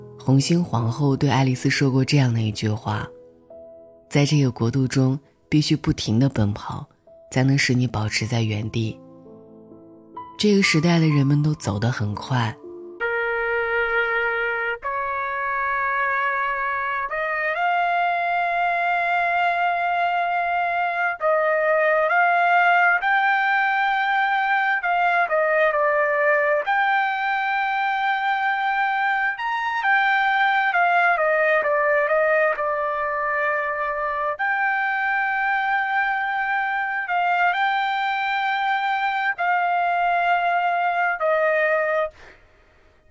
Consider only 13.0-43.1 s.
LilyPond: \new Staff \with { instrumentName = "trumpet" } { \time 4/4 \tempo 4 = 66 ais'2 cis''2~ | cis''8 dis''8 f''2.~ | f''4 dis''4 f''4 g''4~ | g''4 f''8 dis''8 d''4 g''4~ |
g''2 ais''8 g''4 f''8 | dis''8 d''8 dis''8 d''2 g''8~ | g''2~ g''8 f''8 g''4~ | g''4 f''2 dis''4 | }